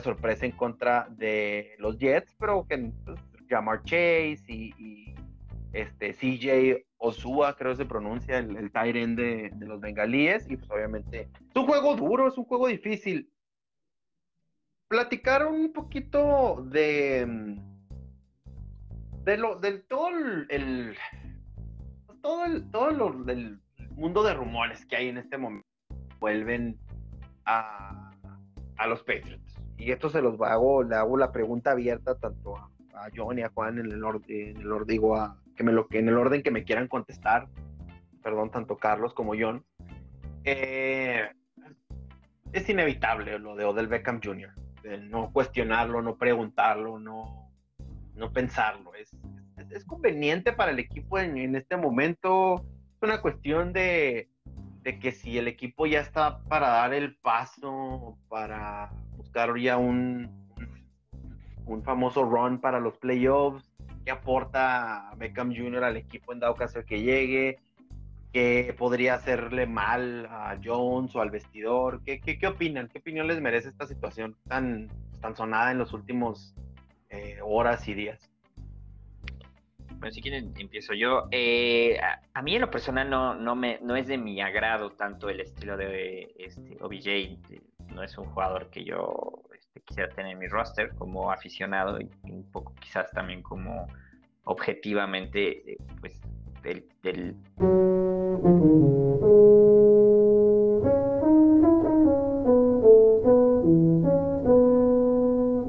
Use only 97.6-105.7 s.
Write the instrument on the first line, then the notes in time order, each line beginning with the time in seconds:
tuba
97.60 F#3
98.43 F3
98.59 D#3
98.79 C#3
99.21 G#3
100.83 C#4
101.21 D#4
101.62 E4
101.84 D#4
102.04 C#4
102.44 B3
102.82 A3
103.24 B3
103.63 E3
104.03 C#4
104.45 B3